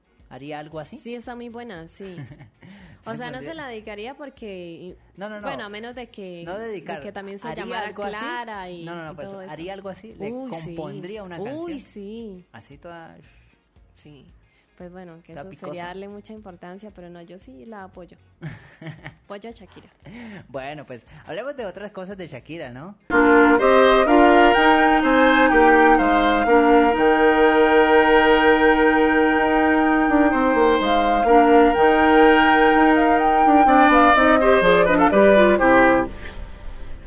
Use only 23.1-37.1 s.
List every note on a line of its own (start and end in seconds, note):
23.10 23.59 A#3
23.10 23.58 D4
23.10 23.58 F4
23.10 23.59 A#4
23.58 24.05 C4
23.58 24.06 G4
23.58 24.06 C5
23.58 24.07 D#5
24.05 24.53 D4
24.05 24.55 F4
24.05 25.02 A#4
24.05 24.53 F5
24.53 25.03 D#4
24.53 26.47 D#4
24.53 25.01 G5
25.02 25.51 C4
25.02 25.50 C5
25.02 25.50 G#5
25.50 25.99 A#3
25.50 25.97 G4
25.50 25.98 G5
25.97 26.45 G#3
25.97 26.45 C5
25.97 26.94 F5
26.45 26.93 A#3
26.45 26.91 D4
26.45 30.30 A#4
26.91 29.36 D#3
26.91 31.22 D#4
26.98 30.82 G5
29.37 30.09 D#4
30.09 30.32 D4
30.30 30.54 C4
30.30 31.26 C5
30.54 30.78 A#3
30.80 31.23 G#3
30.80 31.73 F5
31.23 31.71 A#3
31.23 31.75 D4
31.23 33.66 A#4
31.73 32.72 D#3
31.73 33.65 D#4
31.73 32.93 G5
32.74 33.45 D#4
32.95 33.18 F5
33.18 33.90 G5
33.45 33.65 D4
33.65 33.88 C4
33.65 34.13 D4
33.65 34.39 D5
33.88 34.12 B3
33.88 34.14 F5
34.14 34.61 C4
34.14 34.38 D#4
34.14 34.62 D#5
34.39 34.62 G4
34.39 34.85 C5
34.61 35.09 F3
34.61 34.86 G#4
34.61 34.87 D5
34.85 35.12 D4
34.85 34.97 B4
34.85 34.98 D#5
34.98 35.10 A4
34.98 35.10 F5
35.10 35.59 G3
35.10 35.36 G4
35.10 35.58 B4
35.10 35.57 D5
35.36 35.58 F4
35.57 36.07 C3
35.57 36.06 E4
35.57 36.06 G4
35.57 36.05 C5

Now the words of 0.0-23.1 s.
¿haría algo así? sí está muy buena, sí. O sea, no se la dedicaría porque... No, no, no. Bueno, a menos de que, no dedicar. de que también se ¿Haría llamara así? Clara y No, no, no, y pues, todo eso. ¿haría algo así? ¿Le Uy, sí. compondría una canción? Uy, sí. Así toda... Sí, pues bueno, que Está eso picosa. sería darle mucha importancia, pero no, yo sí la apoyo. apoyo a Shakira. Bueno, pues hablemos de otras cosas de Shakira, ¿no?